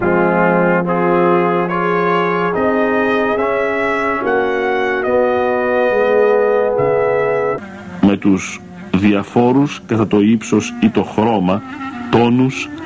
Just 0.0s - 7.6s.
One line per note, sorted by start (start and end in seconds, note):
0.00 2.53 F3
0.00 0.84 G#3
0.00 0.85 C4
0.00 0.85 F4
0.84 1.68 C4
0.84 1.69 F4
0.84 1.68 G#4
1.68 2.52 F4
1.68 4.21 G#4
1.68 2.53 C#5
2.52 3.36 C4
2.52 3.37 D#4
2.52 3.37 D#5
3.36 4.20 C#4
3.36 5.05 C#4
3.36 4.22 E5
4.21 5.05 A#3
4.21 5.90 F#4
4.21 5.03 F#5
5.03 7.58 B3
5.03 5.90 B3
5.03 6.72 D#5
5.90 6.75 G#3
5.90 7.58 G#4
6.77 7.58 C#3
6.77 7.58 E5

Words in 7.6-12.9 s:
με τους διαφόρους κατά το ύψος ή το χρώμα τόνους